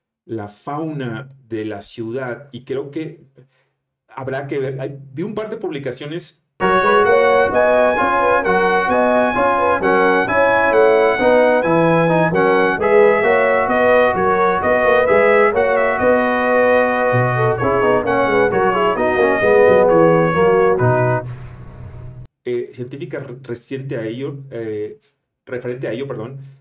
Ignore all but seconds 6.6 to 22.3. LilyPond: <<
  \new Staff \with { instrumentName = "trumpet" } { \time 4/4 \tempo 4 = 131 cis''4 fis''4 gis''2 | fis''4 gis''2 fis''4 | gis''4 fis''2 gis''4~ | gis''8 fis''4 e''2 dis''8~ |
dis''8 cis''4 dis''4 e''4 fis''8 | e''8 dis''2.~ dis''8 | cis''4 fis''4 cis''4 dis''4~ | dis''4 cis''2 b'4 | }
  \new Staff \with { instrumentName = "horn" } { \time 4/4 ais'8 b'8 cis''4 dis''4 cis''8 b'8 | ais'4 dis''4 cis''8 b'8 ais'4 | cis''2 b'2~ | b'8 ais'4 b'4 cis''4 b'8~ |
b'8 ais'4 b'2 cis''8~ | cis''8 b'2. a'8 | gis'4 cis''8 b'8 ais'8 gis'8 fis'4 | gis'2 fis'2 | }
  \new Staff \with { instrumentName = "trombone" } { \time 4/4 fis'2. f'4 | fis'2 f'4 cis'4 | e'2 dis'4 e'4 | dis'8 cis'4 gis'4 fis'4.~ |
fis'2~ fis'8 gis'4 fis'8~ | fis'1 | e'8 dis'8 cis'4 fis'8 e'8 dis'8 cis'8 | b2 ais4 dis'4 | }
  \new Staff \with { instrumentName = "tuba" } { \time 4/4 fis8 gis8 ais4 b4 cis'4 | fis4 b4 cis'4 fis4 | cis'4 a4 b4 e4~ | e8 fis4 gis4 ais4 b8~ |
b8 fis4 b8 ais8 gis4 ais8~ | ais8 b2~ b8 b,4 | cis'8 b8 ais8 gis8 fis4 b8 ais8 | gis8 fis8 e4 fis4 b,4 | }
>>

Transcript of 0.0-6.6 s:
la fauna de la ciudad y creo que habrá que ver. hay- vi un par de publicaciones